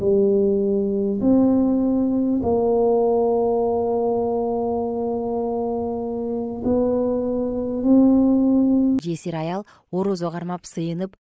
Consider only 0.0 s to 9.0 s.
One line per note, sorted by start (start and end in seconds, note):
0.00 1.20 G3
1.21 2.41 C4
2.42 6.62 A#3
6.64 7.83 B3
7.83 8.99 C4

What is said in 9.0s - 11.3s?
жесир аял орозо кармап сыйынып